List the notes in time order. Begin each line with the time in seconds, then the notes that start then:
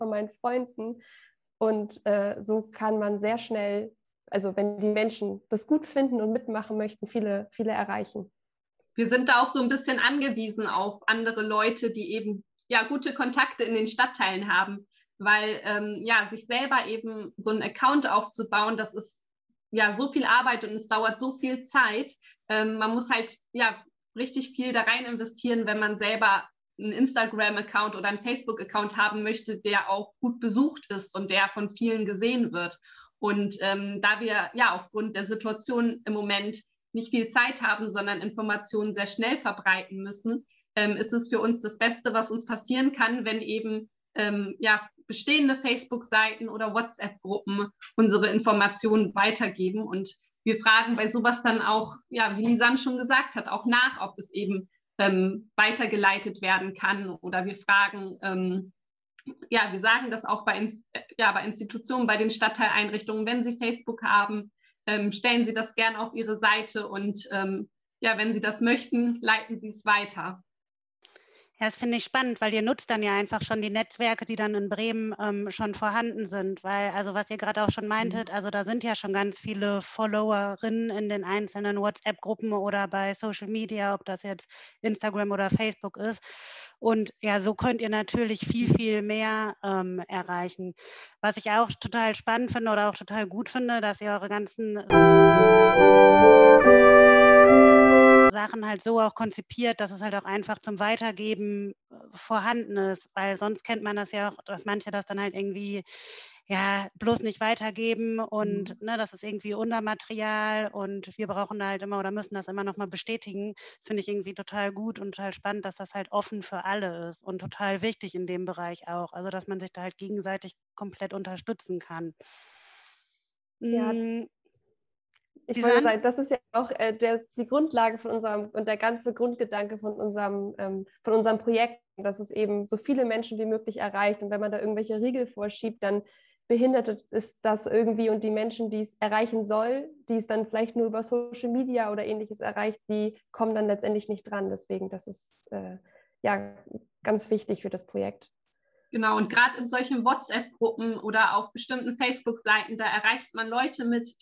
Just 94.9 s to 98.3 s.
94.90 E3 E4 G4 G5
95.33 F#3 A4
95.72 G3 D4 B4
96.19 A3 C5
96.59 B3 G4 D5
97.46 C4 E5
97.90 C5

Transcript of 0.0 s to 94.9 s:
von meinen Freunden. Und äh, so kann man sehr schnell, also wenn die Menschen das gut finden und mitmachen möchten, viele, viele erreichen. Wir sind da auch so ein bisschen angewiesen auf andere Leute, die eben ja gute Kontakte in den Stadtteilen haben, weil ähm, ja sich selber eben so einen Account aufzubauen, das ist ja so viel Arbeit und es dauert so viel Zeit. Ähm, man muss halt ja richtig viel da rein investieren, wenn man selber einen Instagram-Account oder einen Facebook-Account haben möchte, der auch gut besucht ist und der von vielen gesehen wird. Und ähm, da wir ja aufgrund der Situation im Moment nicht viel Zeit haben, sondern Informationen sehr schnell verbreiten müssen, ähm, ist es für uns das Beste, was uns passieren kann, wenn eben ähm, ja, bestehende Facebook-Seiten oder WhatsApp-Gruppen unsere Informationen weitergeben. Und wir fragen bei sowas dann auch, ja, wie Lisanne schon gesagt hat, auch nach, ob es eben ähm, weitergeleitet werden kann. Oder wir fragen, ähm, ja, wir sagen das auch bei, Inst ja, bei Institutionen, bei den Stadtteileinrichtungen, wenn sie Facebook haben, ähm, stellen Sie das gern auf Ihre Seite und ähm, ja, wenn Sie das möchten, leiten Sie es weiter. Ja, das finde ich spannend, weil ihr nutzt dann ja einfach schon die Netzwerke, die dann in Bremen ähm, schon vorhanden sind. Weil, also was ihr gerade auch schon meintet, mhm. also da sind ja schon ganz viele Followerinnen in den einzelnen WhatsApp-Gruppen oder bei Social Media, ob das jetzt Instagram oder Facebook ist. Und ja, so könnt ihr natürlich viel, viel mehr ähm, erreichen. Was ich auch total spannend finde oder auch total gut finde, dass ihr eure ganzen